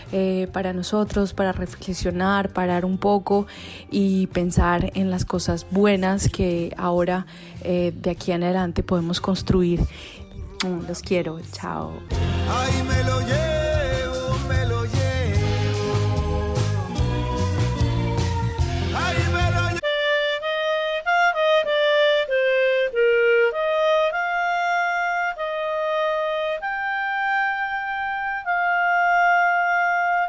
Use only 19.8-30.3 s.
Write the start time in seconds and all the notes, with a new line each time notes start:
19.82 D5
20.41 D#5
21.05 F5
21.33 D#5
21.64 D5
22.27 C5
22.92 A#4
23.52 D#5
24.11 F5
25.36 D#5
26.60 G5
28.44 F5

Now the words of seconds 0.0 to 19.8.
eh, para nosotros, para reflexionar, parar un poco y pensar en las cosas buenas que ahora eh, de aquí en adelante podemos construir. Mm, Los quiero, chao.